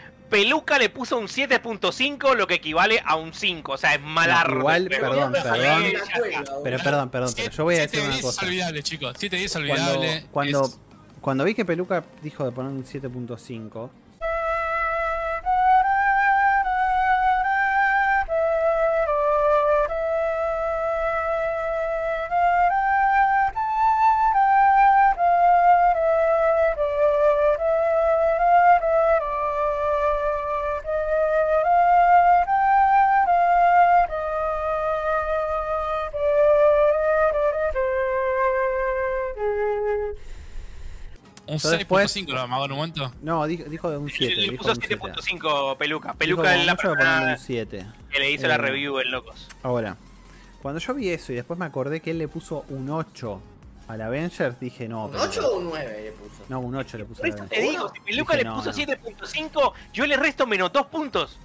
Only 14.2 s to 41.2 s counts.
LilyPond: \new Staff \with { instrumentName = "flute" } { \time 4/4 \tempo 4 = 74 e''4. fis''8 g''4 fis''4 | g''4 e''4 d''4 e''4~ | e''2 f''8 g''4 a''8~ | a''8 g''4 f''4 e''4 d''8~ |
d''8 e''4 f''8 e''8 d''4.~ | d''8 dis''4 f''4 g''4 f''8~ | f''8 dis''2~ dis''8 d''4 | dis''8 d''16 dis''16 c''2 gis'4 | }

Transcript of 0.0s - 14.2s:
Peluca le puso un 7.5, lo que equivale a un 5. O sea, es malardo. igual, Pero- perdón, perdón. Pero perdón, perdón, pero yo voy a decir 7-10 una es cosa. olvidable, chicos. 7-10 es Cuando, olvidable. cuando, Es cuando vi que Peluca dijo de poner un 7.5.